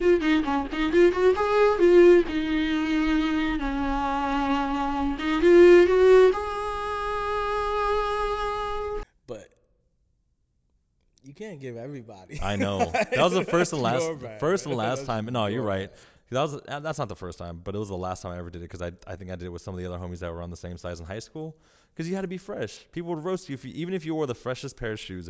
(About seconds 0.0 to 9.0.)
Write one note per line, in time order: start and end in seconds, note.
0.01 0.20 F4
0.20 0.43 D#4
0.44 0.66 C#4
0.72 0.92 D#4
0.92 1.12 F4
1.12 1.34 F#4
1.35 1.78 G#4
1.78 2.24 F4
2.28 3.59 D#4
3.59 5.17 C#4
5.19 5.41 D#4
5.41 5.86 F4
5.86 6.31 F#4
6.32 9.03 G#4